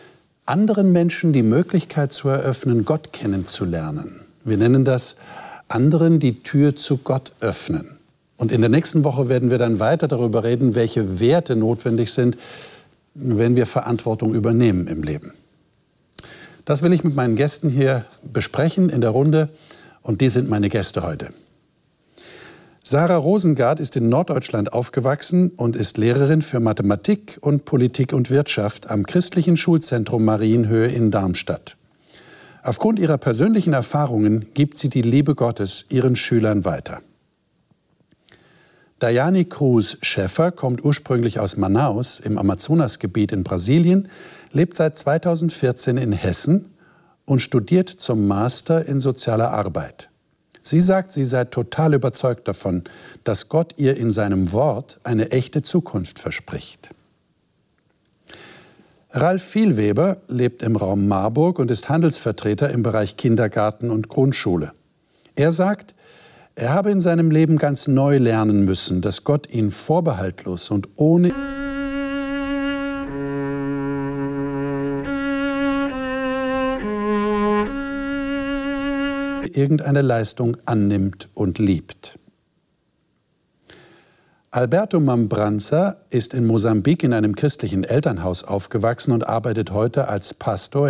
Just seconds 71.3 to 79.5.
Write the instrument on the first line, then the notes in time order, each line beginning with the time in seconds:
cello
71.30 C#4
73.07 C#3
75.05 C#4
75.90 C4
76.81 G#3
77.66 C#4